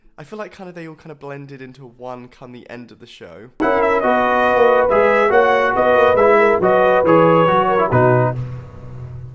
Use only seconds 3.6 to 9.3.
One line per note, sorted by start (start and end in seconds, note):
3.60 4.03 C#4
3.60 4.02 E4
3.60 4.04 A#4
3.60 3.81 F#5
3.81 4.00 E5
4.00 4.55 B3
4.00 4.89 F#4
4.00 5.29 B4
4.00 4.87 D#5
4.55 4.88 A#3
4.89 5.30 G#3
4.89 5.29 G#4
4.89 5.31 E5
5.29 5.73 A#3
5.29 6.15 F#4
5.29 5.72 C#5
5.29 5.75 F#5
5.73 5.96 B3
5.73 6.38 B4
5.73 6.16 D#5
5.96 6.14 A#3
6.14 6.57 G#3
6.14 6.62 E4
6.14 6.59 E5
6.38 6.60 A#4
6.59 7.03 F#3
6.59 7.05 F#4
6.59 7.68 B4
6.59 7.05 D#5
7.03 7.47 E3
7.03 7.47 G#4
7.03 7.91 C#5
7.47 7.90 F#3
7.47 7.78 F#4
7.68 7.88 A#4
7.78 7.89 E4
7.88 8.34 B2
7.88 8.35 D#4
7.88 8.31 F#4
7.88 8.34 B4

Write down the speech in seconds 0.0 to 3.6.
I feel like kind of they all kind of blended into one come the end of the show.